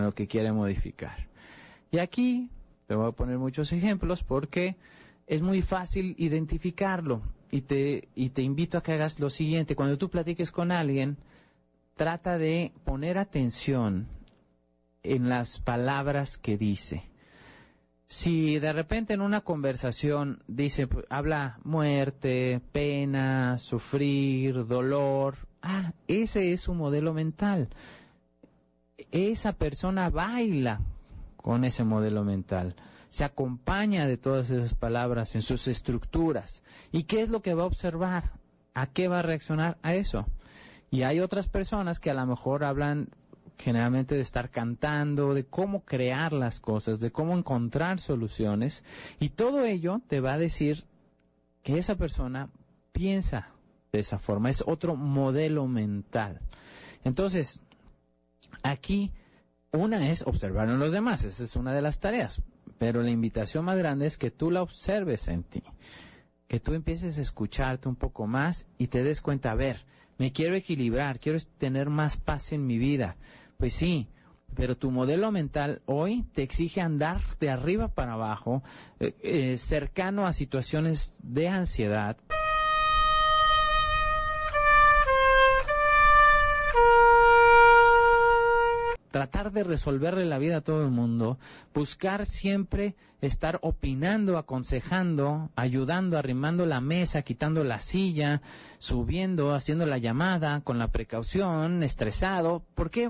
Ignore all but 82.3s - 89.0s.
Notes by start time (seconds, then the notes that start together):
82.30 D#5
84.52 D5
85.06 C5
85.67 D5
86.74 A#4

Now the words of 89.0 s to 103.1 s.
tratar de resolverle la vida a todo el mundo, buscar siempre estar opinando, aconsejando, ayudando, arrimando la mesa, quitando la silla, subiendo, haciendo la llamada con la precaución, estresado. ¿Por qué?